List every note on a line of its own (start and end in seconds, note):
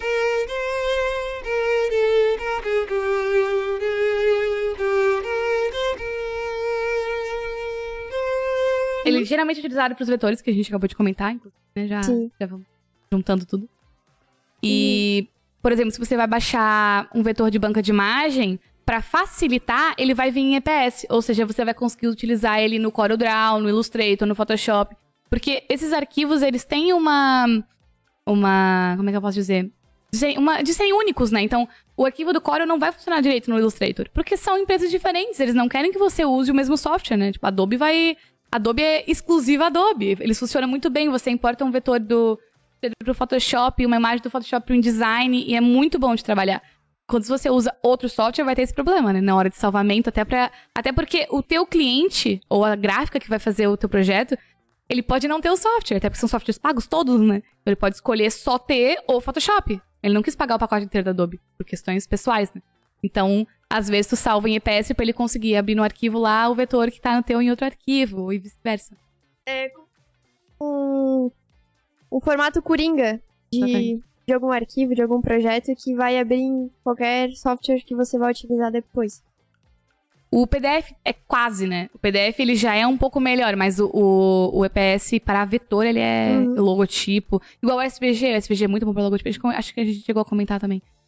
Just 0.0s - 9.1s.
0.00 0.47 A#4
0.47 1.42 C5
1.44 1.90 A#4
1.90 2.37 A4
2.38 2.62 A#4
2.63 2.87 G#4
2.89 3.79 G4
3.79 4.75 G#4
4.78 5.23 G4
5.23 5.71 A#4
5.72 5.96 C5
5.97 8.10 A#4
8.10 9.05 C5